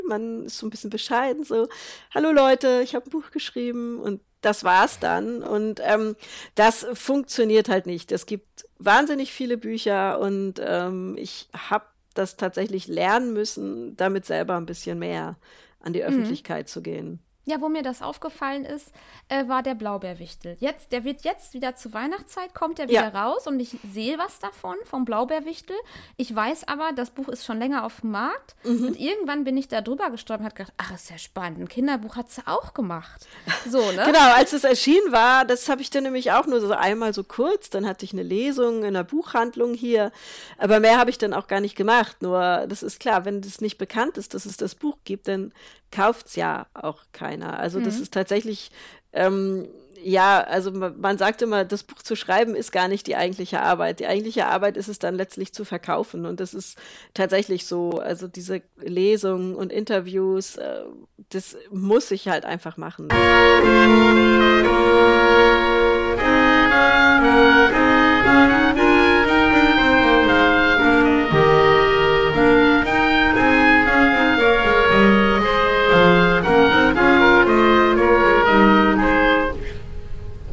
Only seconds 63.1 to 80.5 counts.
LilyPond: <<
  \new Staff \with { instrumentName = "oboe" } { \time 4/4 \tempo 4 = 117 cis''4 f''4. dis''8 cis''4~ | cis''2 dis''4 f''4 | fis''4 dis''4 f''8 fis''8 gis''4 | g''2 f''4. dis''8~ |
dis''2 f''4 g''4 | gis''4 f''2 dis''4~ | dis''4 f''4 fis''4 f''4 | dis''4 cis''4 dis''4 c''4 | }
  \new Staff \with { instrumentName = "oboe" } { \time 4/4 ais'4 c''8 ais'8 c''4 ais'4~ | ais'2 gis'2 | ais'4 gis'2 ais'4~ | ais'4 c''2 ais'4~ |
ais'1 | gis'2 cis''2 | c''2 ais'4 gis'8 ais'8 | c''4 ais'2 gis'4 | }
  \new Staff \with { instrumentName = "clarinet" } { \time 4/4 f'1~ | f'2 dis'4 cis'4~ | cis'4 dis'4 cis'8 dis'8 f'4 | dis'2. d'4 |
g'2 d'4 dis'4~ | dis'4 cis'8 dis'8 ais'2 | gis'2 cis'8 dis'8 f'4~ | f'2 dis'2 | }
  \new Staff \with { instrumentName = "double bass" } { \time 4/4 ais4 a2 ais4~ | ais2 c'4 cis'4 | ais4 c'4 cis'4 d'4 | dis'8 d'8 c'8 ais8 gis4 ais4 |
dis2 ais4 dis'4 | c'4 cis'8 c'8 ais8 gis8 g4 | gis4 f4 ais8 c'8 cis'4 | a4 ais8 gis8 g4 gis4 | }
>>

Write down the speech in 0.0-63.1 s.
Man ist so ein bisschen bescheiden. So, hallo Leute, ich habe ein Buch geschrieben und das war's dann. Und ähm, das funktioniert halt nicht. Es gibt wahnsinnig viele Bücher und ähm, ich habe das tatsächlich lernen müssen, damit selber ein bisschen mehr an die mhm. Öffentlichkeit mhm. zu gehen. Ja, wo mir das aufgefallen ist, äh, war der Blaubeerwichtel. Jetzt, der wird jetzt wieder zur Weihnachtszeit, kommt er wieder ja. raus und ich sehe was davon, vom Blaubeerwichtel. Ich weiß aber, das Buch ist schon länger auf dem Markt mhm. und irgendwann bin ich da drüber gestolpert und habe gedacht, ach, ist ja spannend, ein Kinderbuch hat sie auch gemacht. So, ne? genau, als es erschienen war, das habe ich dann nämlich auch nur so einmal so kurz, dann hatte ich eine Lesung in einer Buchhandlung hier, aber mehr habe ich dann auch gar nicht gemacht. Nur, das ist klar, wenn das nicht bekannt ist, dass es das Buch gibt, dann kauft's ja auch keiner. Also mhm. das ist tatsächlich ähm, ja, also man sagt immer, das Buch zu schreiben ist gar nicht die eigentliche Arbeit. Die eigentliche Arbeit ist es dann letztlich zu verkaufen. Und das ist tatsächlich so. Also diese Lesungen und Interviews, äh, das muss ich halt einfach machen.